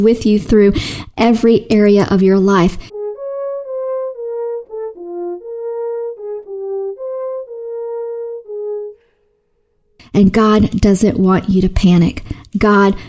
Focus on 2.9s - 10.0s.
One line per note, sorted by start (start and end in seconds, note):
2.90 3.14 G#4
3.14 3.64 C#5
3.64 4.14 C5
4.14 4.65 A#4
4.69 4.94 A4
4.95 5.40 F4
5.40 6.17 A#4
6.17 6.42 G#4
6.45 6.96 G4
6.96 7.47 C5
7.47 8.45 A#4
8.45 8.96 G#4